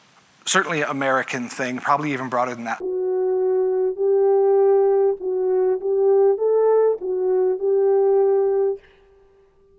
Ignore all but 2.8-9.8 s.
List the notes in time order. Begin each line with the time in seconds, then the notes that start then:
2.80 F#4
3.96 G4
5.19 F#4
5.80 G4
6.37 A4
7.01 F#4
7.59 G4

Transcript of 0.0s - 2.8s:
certainly American thing, probably even broader than that.